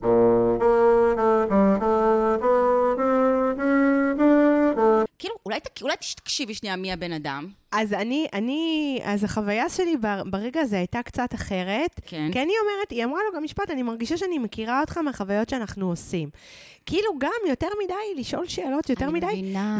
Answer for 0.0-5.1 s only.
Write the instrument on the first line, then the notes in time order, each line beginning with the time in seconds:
bassoon
0.02 A#2
0.59 A#3
1.16 A3
1.49 G3
1.79 A3
2.40 B3
2.96 C4
3.56 C#4
4.17 D4
4.75 A3